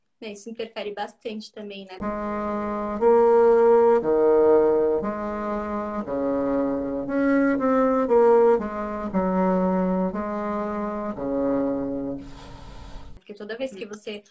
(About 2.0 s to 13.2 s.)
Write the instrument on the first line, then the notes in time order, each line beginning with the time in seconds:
bassoon
2.00 G#3
2.99 A#3
4.01 D#3
5.01 G#3
6.05 C#3
7.07 C#4
7.58 C4
8.07 A#3
8.58 G#3
9.12 F#3
10.12 G#3
11.15 C#3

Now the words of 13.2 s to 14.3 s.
Porque toda vez que uhum. você.